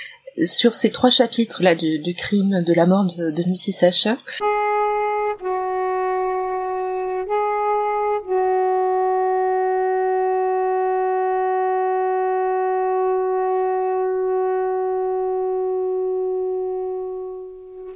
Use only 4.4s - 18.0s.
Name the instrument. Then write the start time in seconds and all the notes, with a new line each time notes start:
saxophone
4.40 G#4
5.39 F#4
7.25 G#4
8.22 F#4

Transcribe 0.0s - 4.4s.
sur ces trois chapitres là du, du crime de la mort de, de Mrs. Asher,